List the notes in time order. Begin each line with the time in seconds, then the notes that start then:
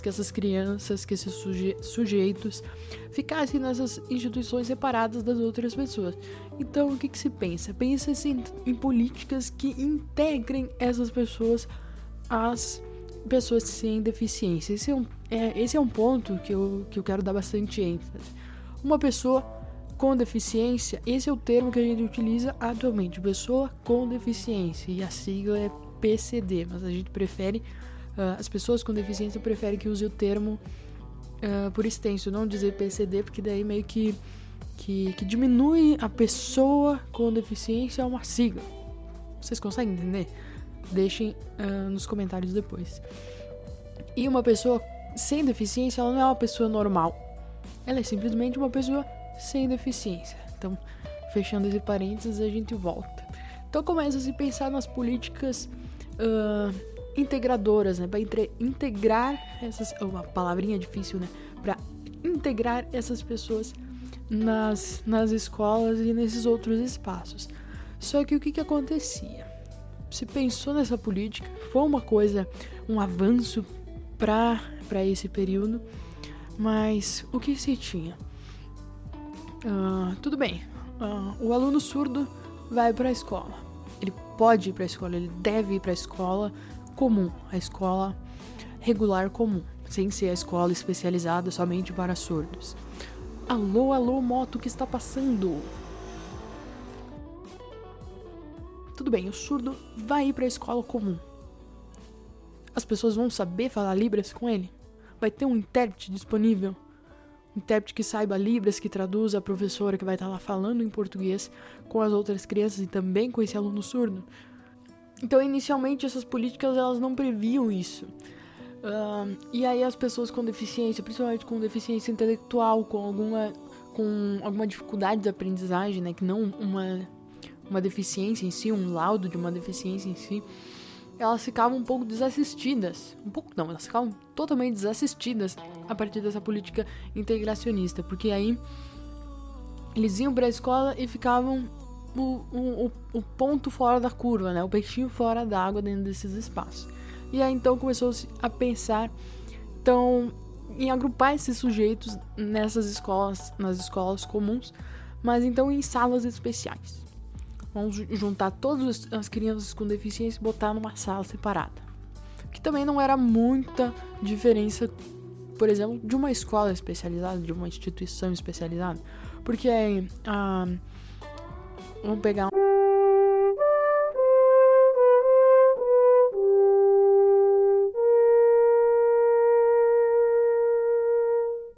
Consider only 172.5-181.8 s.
172.51 G4
173.57 D5
174.14 C5
174.94 B4
175.21 C5
175.77 B4
176.32 G4
177.93 A#4